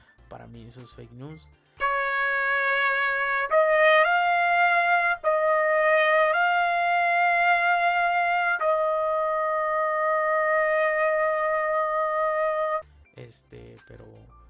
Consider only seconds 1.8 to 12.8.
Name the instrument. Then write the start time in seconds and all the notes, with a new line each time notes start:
trumpet
1.80 C#5
3.50 D#5
4.04 F5
5.23 D#5
6.33 F5
8.60 D#5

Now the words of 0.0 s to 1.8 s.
Para mí eso es fake news.